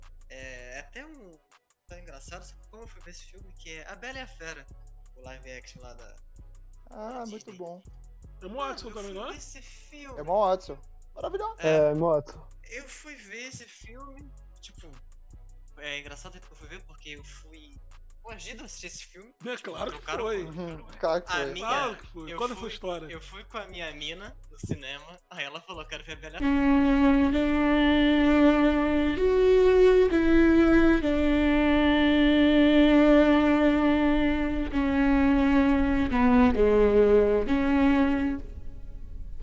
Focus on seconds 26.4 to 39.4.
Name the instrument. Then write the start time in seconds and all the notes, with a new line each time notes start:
viola
26.40 C#4
27.32 D4
29.17 F#4
30.10 E4
31.01 D4
34.72 C#4
36.10 B3
36.55 G#3
37.46 C#4